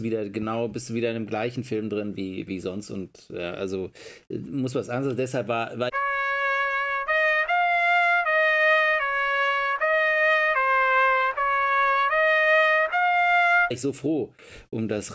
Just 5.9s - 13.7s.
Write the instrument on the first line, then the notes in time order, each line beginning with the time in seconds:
trumpet
5.92 C#5
7.06 D#5
7.47 F5
8.25 D#5
8.99 C#5
9.80 D#5
10.54 C5
11.36 C#5
12.09 D#5
12.91 F5